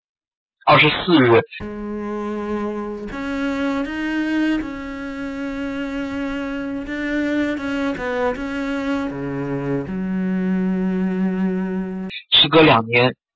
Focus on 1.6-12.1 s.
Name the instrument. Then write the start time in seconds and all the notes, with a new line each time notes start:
cello
1.60 G#3
3.12 C#4
3.85 D#4
4.61 C#4
6.86 D4
7.57 C#4
7.98 B3
8.35 C#4
9.10 C#3
9.87 F#3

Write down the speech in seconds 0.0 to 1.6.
二十四日，